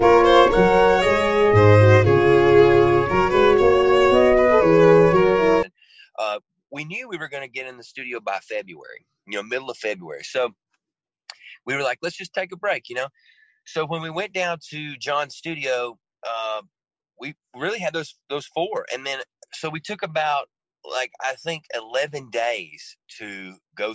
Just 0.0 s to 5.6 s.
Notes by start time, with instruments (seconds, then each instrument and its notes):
0.00 tuba A#3, horn F4, violin A#4, flute C#5
0.24 violin C5
0.48 horn A#4, violin C#5, flute F#5
0.56 tuba F#3
1.01 tuba G#3, horn G#4, flute D#5
1.52 tuba G#2, violin C5
1.80 horn F#4
2.03 tuba C#3, horn F4, violin G#4, flute C#5
3.09 tuba F#3, horn F#4, violin A#4
3.29 tuba G#3, violin B4
3.57 tuba A#3, violin C#5
4.10 tuba B3, flute D#5
4.37 violin B4
4.50 horn A4
4.61 tuba E3, horn G#4, flute C#5
5.11 tuba F#3, horn F#4, violin A#4
5.37 horn E4